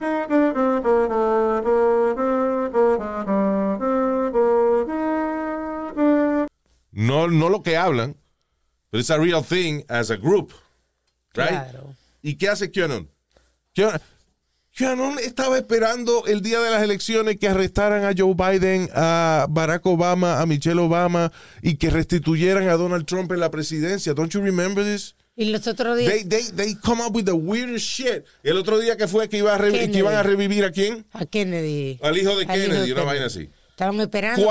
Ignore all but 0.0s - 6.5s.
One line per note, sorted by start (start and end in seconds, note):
0.00 0.28 D#4
0.28 0.54 D4
0.54 0.81 C4
0.83 1.08 A#3
1.08 1.62 A3
1.63 2.15 A#3
2.15 2.69 C4
2.72 2.98 A#3
2.98 3.25 G#3
3.25 3.78 G3
3.78 4.32 C4
4.32 4.86 A#3
4.86 5.94 D#4
5.95 6.48 D4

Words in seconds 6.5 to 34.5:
no, no lo que hablan, pero it's a real thing as a group, right? Claro. ¿Y qué hace QAnon? QAnon, QAnon estaba esperando el día de las elecciones que arrestaran a Joe Biden, a Barack Obama, a Michelle Obama y que restituyeran a Donald Trump en la presidencia. Don't you remember this? Y los otros días, They, they, they come up with the weirdest shit. El otro día que fue que, iba a que iban a revivir a quién? a Kennedy. Al hijo de Al Kennedy, una Kennedy. vaina así. Estaban esperando.